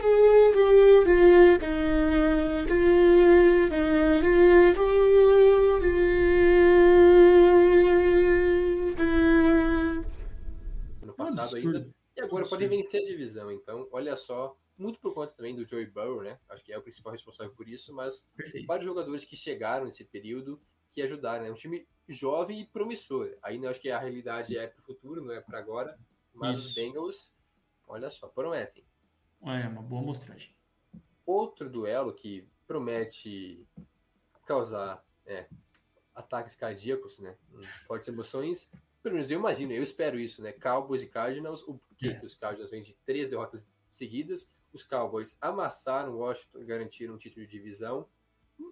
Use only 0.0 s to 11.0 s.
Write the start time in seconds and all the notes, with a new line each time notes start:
0.00 G#4
0.54 G4
1.05 F4
1.61 D#4
2.68 F4
3.70 D#4
4.22 F4
4.76 G4
5.80 F4
8.97 E4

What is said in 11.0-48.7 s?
no Um passado absurdo. ainda. E agora podem vencer a divisão. Então, olha só, muito por conta também do Joey Burrow, né? Acho que é o principal responsável por isso, mas Perfeito. vários jogadores que chegaram nesse período que ajudaram, né? Um time jovem e promissor. Ainda acho que a realidade é para o futuro, não é para agora. Mas os Isso. Bengals, olha só, prometem. É uma boa amostragem. Outro duelo que promete causar é, ataques cardíacos, né? Fortes emoções. Pelo menos eu imagino, eu espero isso, né? Cowboys e Cardinals. O porquê É. que os Cardinals vêm de três derrotas seguidas. Os Cowboys amassaram Washington e garantiram um título de divisão.